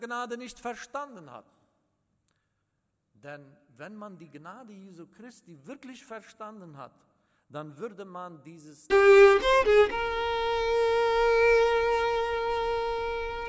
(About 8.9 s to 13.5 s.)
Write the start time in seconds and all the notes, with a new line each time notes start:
8.90 G4
9.41 C5
9.64 G#4
9.90 A#4